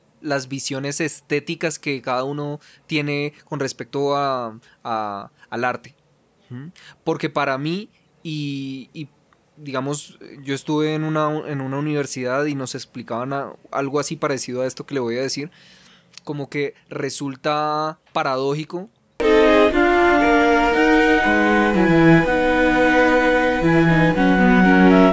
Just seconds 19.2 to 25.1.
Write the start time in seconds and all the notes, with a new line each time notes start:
19.20 C4 D#4 A4 D#5
19.46 G#4
19.71 D4 F4 F5
20.19 A#3 A#4
20.71 D#4 F#5
21.22 G#3 B4
21.75 F#3 E4 G#5
21.86 E3
22.24 B3 D#4 F#5
23.61 E3 E4 G#5
23.90 D#4
24.15 F#3 C#4 F#5
24.38 B3
24.63 C#4 A#4
24.90 E5